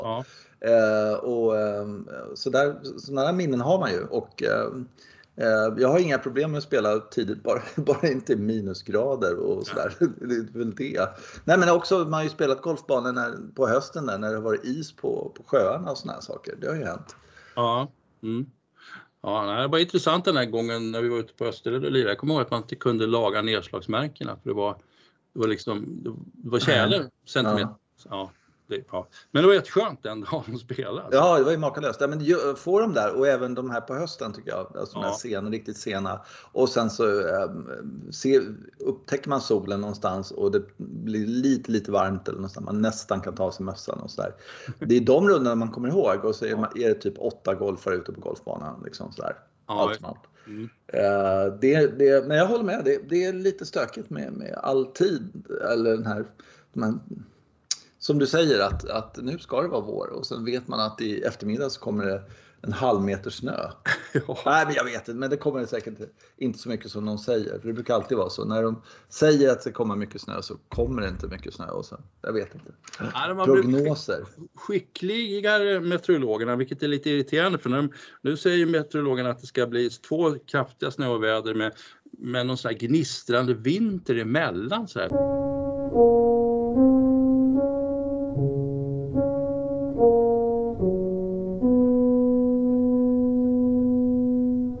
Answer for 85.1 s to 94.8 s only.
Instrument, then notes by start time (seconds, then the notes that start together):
tuba
85.10 C#4
85.94 A#3
86.74 C4
87.54 C#4
88.35 C#3
89.14 C#4
89.98 A#3
90.79 F#3
91.60 B3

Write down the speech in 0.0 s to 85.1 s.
Ja. Eh, och, eh, så där, sådana minnen har man ju. Och, Eh, jag har inga problem med att spela tidigt, bara, bara inte minusgrader och sådär. Det är väl det. Nej men också, man har ju spelat golfbanor när, på hösten där, när det har varit is på, på sjöarna och sådana saker. Det har ju hänt. Ja. Mm. Ja, det var intressant den här gången när vi var ute på Österled och lirade. Jag kommer ihåg att man inte kunde laga nedslagsmärkena för det var, det var liksom, det var tjäle centimeter. Ja. ja. Det, ja. Men det var jätteskönt den dagen de spelade. Ja, det var ju makalöst. Ja, men få dem där och även de här på hösten tycker jag. Alltså ja. de här sena, riktigt sena. Och sen så äh, se, upptäcker man solen någonstans och det blir lite, lite varmt eller någonstans. Man nästan kan ta av sig mössan och sådär. Det är de rundorna man kommer ihåg och så är, man, är det typ åtta golfare ute på golfbanan. Liksom sådär. Ja, Allt mm. uh, det, det, men jag håller med, det, det är lite stökigt med, med all tid. Eller den här, de här som du säger att, att nu ska det vara vår och sen vet man att i eftermiddag så kommer det en halv meter snö. ja. Nej, men jag vet inte, men det kommer det säkert inte så mycket som någon säger. För det brukar alltid vara så. När de säger att det kommer mycket snö så kommer det inte mycket snö. Och så, jag vet inte. Ja, Prognoser. Skickligare meteorologerna, vilket är lite irriterande. För de, nu säger meteorologerna att det ska bli två kraftiga snöoväder med med någon sån här gnistrande vinter emellan så här.